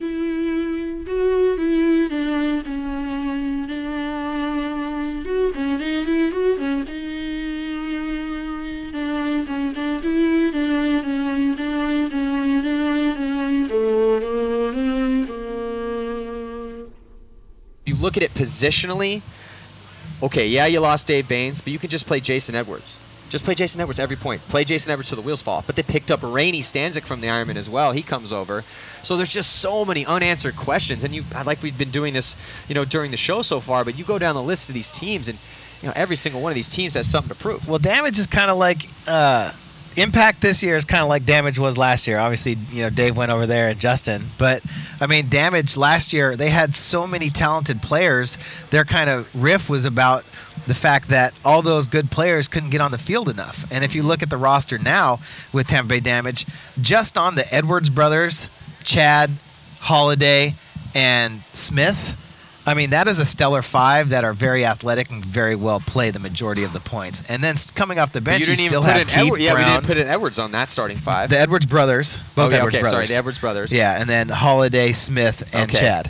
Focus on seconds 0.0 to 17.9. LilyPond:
\new Staff \with { instrumentName = "viola" } { \time 4/4 \tempo 4 = 114 e'2 fis'4 e'4 | d'4 cis'2 d'4~ | d'2 fis'8 cis'8 dis'8 e'8 | fis'8 cis'8 dis'2.~ |
dis'4 d'4 cis'8 d'8 e'4 | d'4 cis'4 d'4 cis'4 | d'4 cis'4 a4 ais4 | c'4 ais2. | }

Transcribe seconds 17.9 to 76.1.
you look at it positionally, okay, yeah, you lost Dave Baines, but you can just play Jason Edwards. Just play Jason Edwards every point. Play Jason Edwards till the wheels fall. But they picked up Rainey Stanzik from the Ironman as well. He comes over. So there's just so many unanswered questions. And you, like we've been doing this, you know, during the show so far. But you go down the list of these teams, and you know, every single one of these teams has something to prove. Well, damage is kind of like. Uh, impact this year is kind of like damage was last year. Obviously, you know Dave went over there and Justin, but I mean damage last year they had so many talented players. Their kind of riff was about the fact that all those good players couldn't get on the field enough. And if you look at the roster now with Tampa Bay Damage, just on the Edwards brothers, Chad, Holiday, and Smith. I mean, that is a stellar five that are very athletic and very well play the majority of the points. And then coming off the bench, you you, didn't still even put have Keith Edward, yeah, we didn't put in Edwards on that starting five. the Edwards brothers, both oh, yeah, Edwards okay, brothers. sorry, the Edwards brothers. Yeah, and then Holiday, Smith, and Okay, Chad.